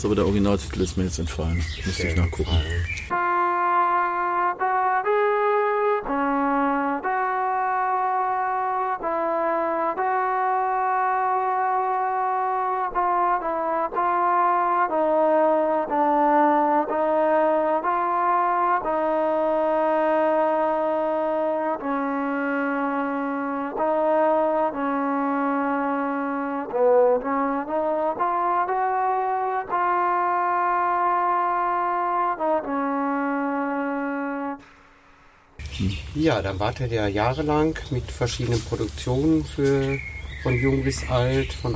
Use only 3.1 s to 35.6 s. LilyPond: \new Staff \with { instrumentName = "trombone" } { \time 4/4 \tempo 4 = 61 f'4. fis'8 gis'4 cis'4 | fis'2 e'4 fis'4~ | fis'2 f'8 e'8 f'4 | dis'4 d'4 dis'4 f'4 |
dis'2. cis'4~ | cis'4 dis'4 cis'2 | b8 cis'8 dis'8 f'8 fis'4 f'4~ | f'4.~ f'16 dis'16 cis'2 | }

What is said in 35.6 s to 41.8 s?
Ja, dann wart ihr ja jahrelang mit verschiedenen Produktionen für von jung bis alt, von